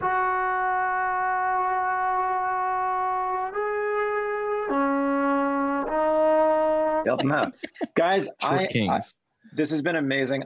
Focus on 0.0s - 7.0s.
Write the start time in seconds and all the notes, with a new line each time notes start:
0.01 F#4
3.53 G#4
4.68 C#4
5.87 D#4